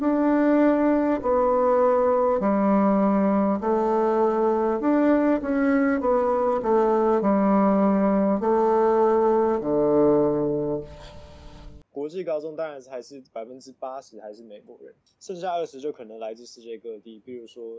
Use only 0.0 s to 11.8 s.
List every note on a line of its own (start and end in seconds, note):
0.00 1.20 D4
1.22 2.39 B3
2.39 3.59 G3
3.61 4.79 A3
4.79 5.39 D4
5.42 6.01 C#4
6.01 6.61 B3
6.62 7.21 A3
7.21 8.40 G3
8.40 9.60 A3
9.60 10.80 D3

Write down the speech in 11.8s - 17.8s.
国际高中当然还是百分之八十还是美国人，剩下二十就可能来自世界各地，比如说